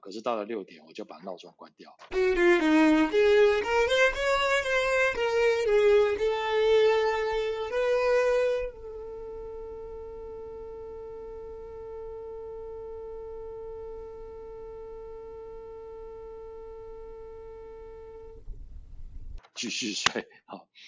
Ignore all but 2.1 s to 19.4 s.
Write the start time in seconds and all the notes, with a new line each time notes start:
2.12 F#4
2.35 F4
2.59 D#4
3.11 G#4
3.63 A#4
3.88 C5
4.14 C#5
4.63 C5
5.15 A#4
5.65 G#4
6.18 A4
7.70 B4
8.71 A4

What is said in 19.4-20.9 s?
继续睡。好，